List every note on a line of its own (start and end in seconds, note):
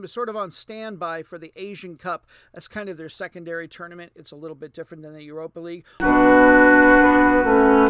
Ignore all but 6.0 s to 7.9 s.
6.00 6.99 B2
6.00 7.43 D4
6.00 7.90 F#4
6.00 7.90 B4
6.99 7.43 B3
7.43 7.90 A3
7.43 7.90 C#4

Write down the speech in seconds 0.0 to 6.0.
is sort of on standby for the Asian Cup. That's kind of their secondary tournament. It's a little bit different than the Europa League.